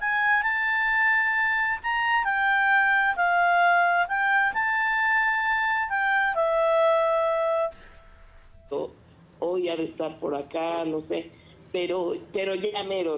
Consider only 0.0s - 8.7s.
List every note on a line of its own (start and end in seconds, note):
0.00 0.42 G#5
0.42 1.79 A5
1.83 2.24 A#5
2.24 3.15 G5
3.15 4.06 F5
4.07 4.53 G5
4.53 5.89 A5
5.89 6.34 G5
6.34 7.71 E5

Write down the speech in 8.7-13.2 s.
ho- hoy ha de estar por acá, no sé. Pero, pero ya mero,